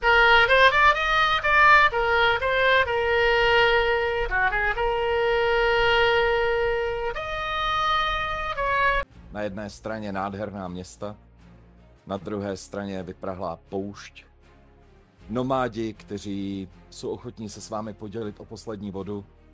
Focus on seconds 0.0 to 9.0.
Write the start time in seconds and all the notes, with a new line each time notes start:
0.02 A#4
0.48 C5
0.71 D5
0.94 D#5
1.42 D5
1.92 A#4
2.40 C5
2.86 A#4
4.29 F#4
4.50 G#4
4.76 A#4
7.15 D#5
8.55 C#5